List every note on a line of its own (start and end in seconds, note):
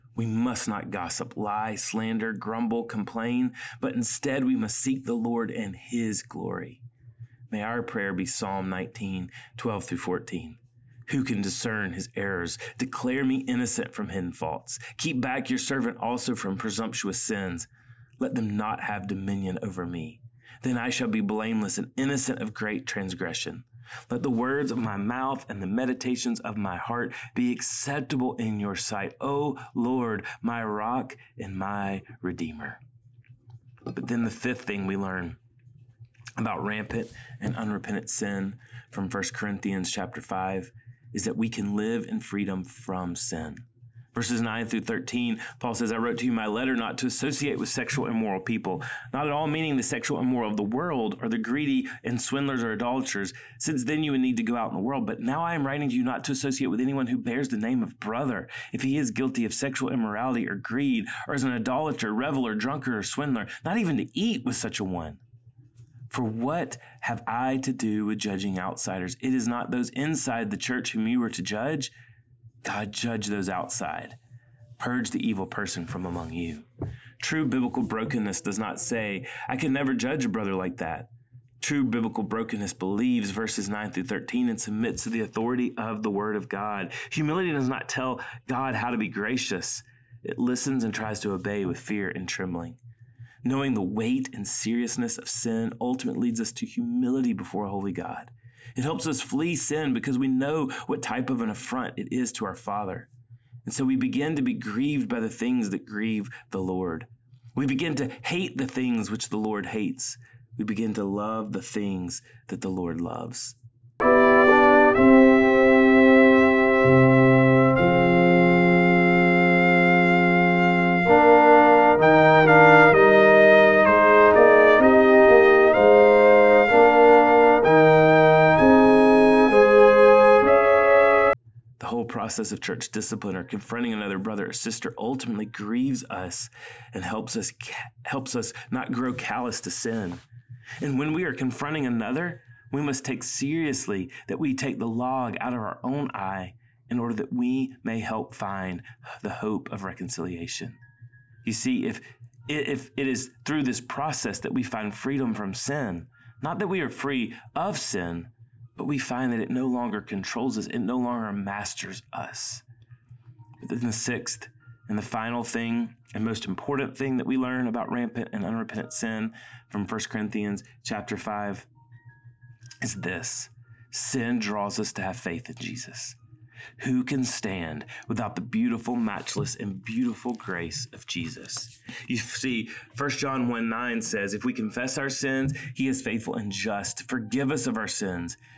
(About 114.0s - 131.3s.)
114.00 114.96 B3
114.00 114.47 E4
114.00 117.77 G4
114.00 114.94 D5
114.49 114.94 D4
114.94 121.03 C4
114.94 116.83 C4
114.94 117.75 E5
116.83 117.77 C3
117.75 121.05 F3
117.75 121.05 G#4
117.75 121.97 F5
121.05 121.98 A#3
121.05 121.97 D4
121.05 123.86 A#4
121.97 122.91 D#3
121.97 122.44 D#4
121.97 122.47 G5
122.45 122.92 D4
122.45 122.93 F5
122.92 123.85 G3
122.92 126.67 D#4
122.92 123.85 D#5
123.85 124.32 G#3
123.85 124.80 G#4
123.85 124.32 C5
124.34 124.79 A#3
124.34 124.81 D5
124.79 125.25 C4
124.79 125.73 G4
124.79 125.73 D#5
125.28 125.75 A#3
125.73 126.70 G#3
125.73 126.67 C5
125.73 127.61 F5
126.67 127.64 A#3
126.67 127.62 D4
126.67 128.55 A#4
127.63 128.58 D#3
127.63 129.51 D#4
127.63 128.57 G5
128.57 129.49 C4
128.57 129.50 G#4
128.57 130.44 G#5
129.49 130.42 G#3
129.49 131.33 G#4
129.49 130.41 C5
130.41 131.33 C#4
130.41 131.33 C#5
130.41 131.33 E5